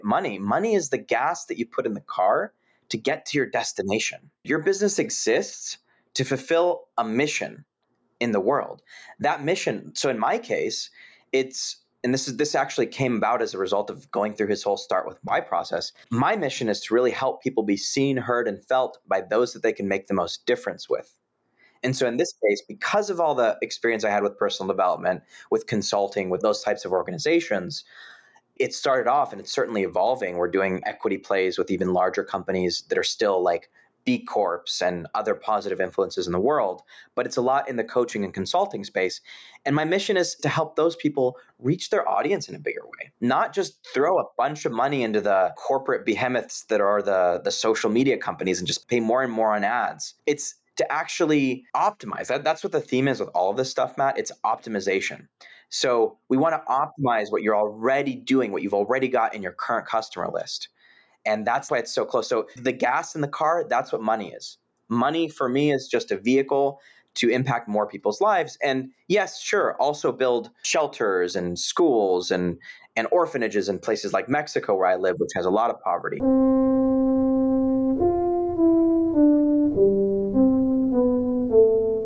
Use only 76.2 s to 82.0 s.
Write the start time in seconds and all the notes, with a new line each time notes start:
76.20 C4
77.99 F4
78.56 E4
79.13 D4
79.75 G3
80.33 C4
80.91 B3
81.50 A3